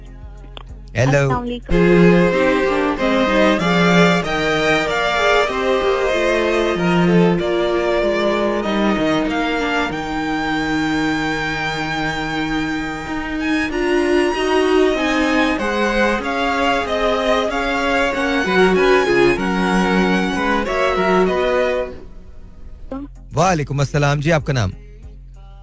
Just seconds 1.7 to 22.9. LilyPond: <<
  \new Staff \with { instrumentName = "violin" } { \time 4/4 \tempo 4 = 95 c''2 dis''4 f''4 | g''4 f''4 dis''2~ | dis''4 d''2 dis''4 | f''4 g''2.~ |
g''2~ g''8 gis''8 ais''4~ | ais''4 gis''4 fis''4 f''4 | dis''4 f''4 fis''4 gis''4 | fis''2 e''4 dis''4 | }
  \new Staff \with { instrumentName = "violin" } { \time 4/4 gis'4 g'4 c''4 d''4 | dis''4 d''4 c''2 | ais'8 a'8 ais'2.~ | ais'1~ |
ais'1 | dis''2 c''4 cis''4 | dis''4 cis''4. b'16 ais'16 b'8 gis'8 | ais'4. b'8 cis''8 ais'8 b'4 | }
  \new Staff \with { instrumentName = "viola" } { \time 4/4 f'4 dis'8 d'8 c'8 dis'8 gis'4 | ais'4. gis'8 g'4 f'4~ | f'2. dis'4~ | dis'8 d'8 dis'2.~ |
dis'2. f'4 | fis'4 dis'4 gis'2~ | gis'2 cis'8 fis'4 f'8 | cis'2 fis'2 | }
  \new Staff \with { instrumentName = "cello" } { \time 4/4 f4 c'8 ais8 gis8 g8 f4 | dis4 ais4 c'8 ais8 a4 | f4 ais4 gis4 g8 dis8 | ais4 dis2.~ |
dis2 dis'4 d'4 | dis'4 c'4 gis4 cis'4 | c'4 cis'4 ais8 fis8 cis'8 cis8 | fis4. gis8 ais8 fis8 b4 | }
>>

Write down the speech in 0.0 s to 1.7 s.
हेलो